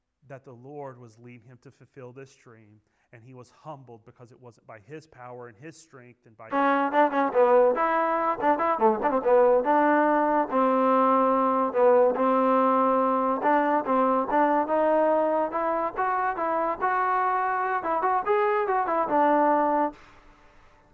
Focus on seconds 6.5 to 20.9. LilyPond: \new Staff \with { instrumentName = "trombone" } { \time 4/4 \tempo 4 = 143 cis'4 d'8 cis'8 b4 e'4~ | e'8 d'8 e'8 a8 d'16 c'16 b4 d'8~ | d'4. c'2~ c'8~ | c'8 b4 c'2~ c'8~ |
c'8 d'4 c'4 d'4 dis'8~ | dis'4. e'4 fis'4 e'8~ | e'8 fis'2~ fis'8 e'8 fis'8 | gis'4 fis'8 e'8 d'2 | }